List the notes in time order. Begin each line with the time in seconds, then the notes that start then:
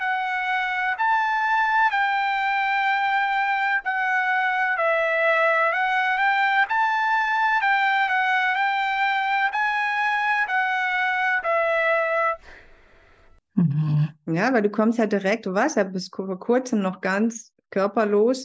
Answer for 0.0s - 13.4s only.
0.00 F#5
0.98 A5
1.90 G5
3.84 F#5
4.77 E5
5.72 F#5
6.18 G5
6.68 A5
7.61 G5
8.09 F#5
8.55 G5
9.52 G#5
10.48 F#5
11.43 E5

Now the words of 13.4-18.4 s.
Mhm. Ja, weil du kommst ja direkt, du warst ja bis vor kurzem noch ganz körperlos